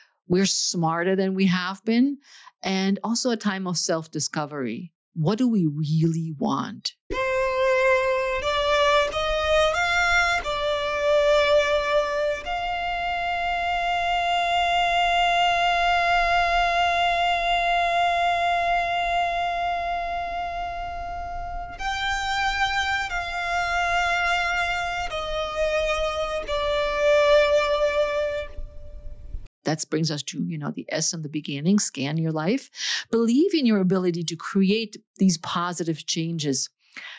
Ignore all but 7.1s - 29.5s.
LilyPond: \new Staff \with { instrumentName = "violin" } { \time 4/4 \tempo 4 = 90 c''2 d''4 dis''4 | f''4 d''2. | f''1~ | f''1~ |
f''1~ | f''2 g''2 | f''2. dis''4~ | dis''4 d''2. | }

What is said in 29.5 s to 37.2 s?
That brings us to, you know, the S in the beginning, scan your life. Believe in your ability to create these positive changes.